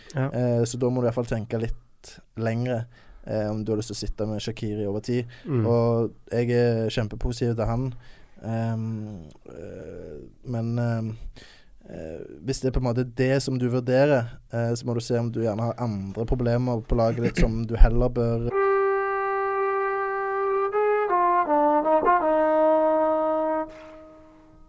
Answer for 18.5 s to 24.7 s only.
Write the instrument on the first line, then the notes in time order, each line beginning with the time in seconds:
trombone
18.50 G4
20.72 G#4
21.09 F4
21.46 D4
21.83 D#4
22.05 F4
22.20 D#4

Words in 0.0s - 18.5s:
Ja. Eh, så da må du iallfall tenke litt lengre. Eh, om du har lyst til å sitte med Shakiri over tid. Mm. Og jeg er kjempepositiv til han. um, eh, men eh, hvis det er på en måte det som du vurderer, eh, så må du se om du gjerne har andre problemer på laget ditt som du heller bør